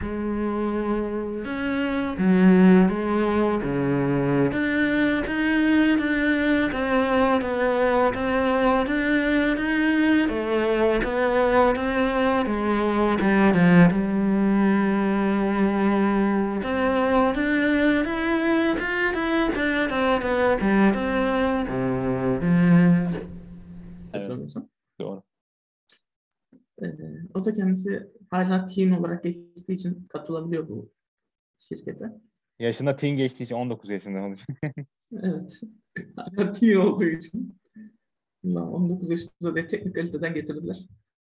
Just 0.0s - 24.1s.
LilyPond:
\new Staff \with { instrumentName = "cello" } { \time 4/4 \tempo 4 = 83 gis2 cis'4 fis4 | gis4 cis4~ cis16 d'4 dis'8.~ | dis'16 d'4 c'4 b4 c'8.~ | c'16 d'4 dis'4 a4 b8.~ |
b16 c'4 gis4 g8 f8 g8.~ | g2. c'4 | d'4 e'4 f'8 e'8 d'8 c'8 | b8 g8 c'4 c4 f4 | }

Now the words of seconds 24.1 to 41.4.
hatırlamıyorsam. Doğru. E, o da kendisi hala team olarak geçtiği için katılabiliyor bu şirkete. Yaşında teen geçtiği için 19 yaşında olmuş. evet. Hala teen olduğu için. 19 yaşında da teknik kaliteden getirdiler.